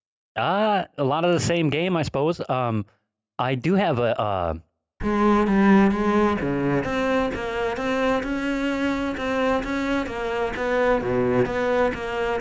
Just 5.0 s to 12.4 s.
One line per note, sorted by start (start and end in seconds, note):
5.02 5.47 G#3
5.47 5.91 G3
5.91 6.37 G#3
6.41 6.84 C#3
6.84 7.30 C4
7.34 7.76 A#3
7.76 8.22 C4
8.23 9.15 C#4
9.17 9.63 C4
9.63 10.06 C#4
10.06 10.52 A#3
10.56 11.01 B3
11.01 11.45 B2
11.45 11.91 B3
11.94 12.40 A#3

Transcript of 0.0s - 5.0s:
Uh, a lot of the same game, I suppose. Um, I do have a, uh